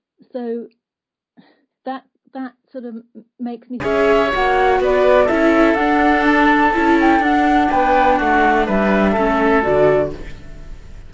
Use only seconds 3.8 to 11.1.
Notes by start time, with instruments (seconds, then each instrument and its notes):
3.80 cello C#4, viola G#4, oboe C#5, flute E5
4.32 cello A#3, viola F#4, flute F#5
4.79 cello B3, oboe B4, flute D5
5.24 viola E4, oboe A4, flute E5
5.30 cello C#4
5.74 cello D4, viola D4, flute F#5
6.25 flute A5
6.74 cello C#4, viola E4
7.00 flute G5
7.19 cello D4, viola D4, flute F#5
7.70 cello B3, oboe B4, flute G5
8.16 cello A3, oboe F#4, flute F#5
8.66 cello G3, oboe B4, flute E5
9.11 cello A3, viola C#4, oboe A4
9.62 cello D3, viola F#4, flute D5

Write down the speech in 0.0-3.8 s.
so that that sort of makes me